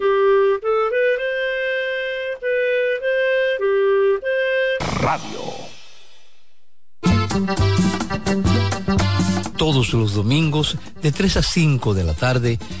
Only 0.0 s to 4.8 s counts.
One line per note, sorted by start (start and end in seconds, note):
0.00 0.60 G4
0.62 0.91 A4
0.91 1.17 B4
1.17 2.37 C5
2.41 3.00 B4
3.00 3.59 C5
3.59 4.19 G4
4.22 4.80 C5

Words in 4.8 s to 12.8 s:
Radio. Todos los domingos de 3 a 5 de la tarde,